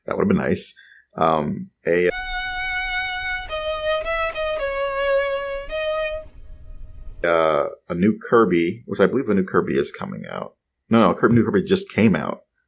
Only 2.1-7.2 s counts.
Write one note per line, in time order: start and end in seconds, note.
2.10 3.48 F#5
3.49 4.04 D#5
4.04 4.31 E5
4.34 4.58 D#5
4.58 5.68 C#5
5.68 6.23 D#5